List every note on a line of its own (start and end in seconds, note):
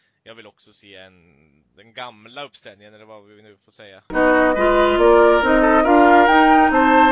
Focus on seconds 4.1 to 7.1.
4.10 4.55 B3
4.10 4.53 D#4
4.10 4.54 F#4
4.10 4.99 D#5
4.54 4.97 G#3
4.54 5.42 F4
4.54 4.98 B4
4.97 5.40 A#3
4.97 5.61 A#4
4.97 5.42 D5
5.42 5.85 C4
5.42 5.84 D#4
5.42 5.85 D#5
5.61 5.83 A4
5.83 6.27 D4
5.83 6.27 F4
5.83 6.70 A#4
5.83 6.26 F5
6.26 6.70 D#4
6.26 7.12 D#4
6.26 6.70 G5
6.70 7.12 C4
6.70 7.12 C5
6.70 7.12 A5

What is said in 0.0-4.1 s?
Jag vill också se en, den gamla uppställningen, eller vad vi nu får säga.